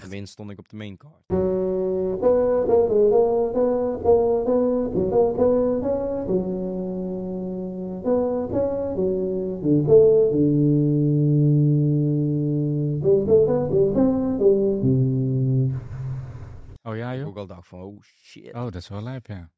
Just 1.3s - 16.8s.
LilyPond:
\new Staff \with { instrumentName = "tuba" } { \time 4/4 \tempo 4 = 133 fis2 b4 ais8 gis8 | ais4 b4 ais4 b4 | fis8 ais8 b4 cis'4 fis4~ | fis2. b4 |
cis'4 fis4. d8 a4 | d1~ | d2 g8 a8 b8 g8 | c'4 g4 c2 | }